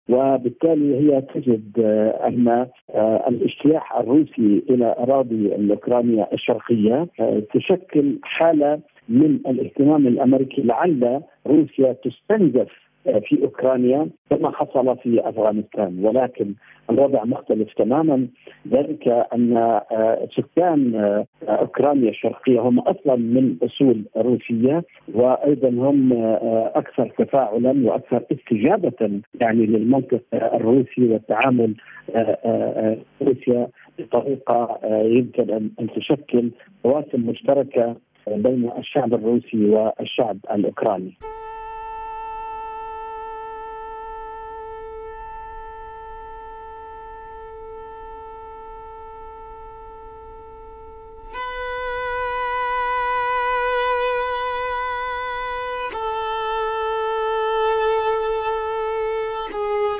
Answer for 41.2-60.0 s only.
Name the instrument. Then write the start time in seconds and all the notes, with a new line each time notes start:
violin
41.22 A4
51.33 B4
55.92 A4
59.51 G#4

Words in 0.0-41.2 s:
وبالتالي هي تجد أن الاجتياح الروسي إلى أراضي الاوكرانيا الشرقية تشكل حالة من الاهتمام الأمريكي لعل روسيا تستنزف في أوكرانيا كما حصل في أفغانستان. ولكن الوضع مختلف تماما. ذلك أن آه، سكان آه، أوكرانيا الشرقية هم أصلا من أصول روسية وأيضا هم آه، أكثر تفاعلا وأكثر استجابة يعني للمنطق الروسي والتعامل روسيا بطريقة يمكن أن تشكل رواسم مشتركة بين الشعب الروسي والشعب الأوكراني.